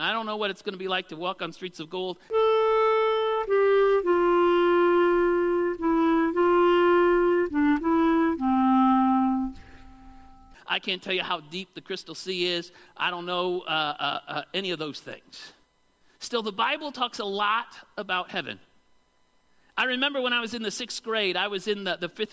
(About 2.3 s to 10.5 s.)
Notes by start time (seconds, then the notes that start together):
2.30 A4
3.47 G4
4.03 F4
5.79 E4
6.33 F4
7.49 D4
7.80 E4
8.36 C4